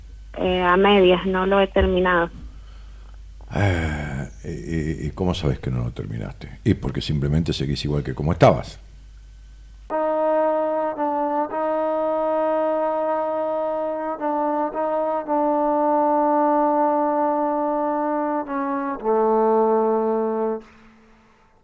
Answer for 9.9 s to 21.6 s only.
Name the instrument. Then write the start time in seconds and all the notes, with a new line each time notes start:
trombone
9.90 D#4
10.95 D4
11.50 D#4
14.18 D4
14.73 D#4
15.25 D4
18.45 C#4
19.00 A3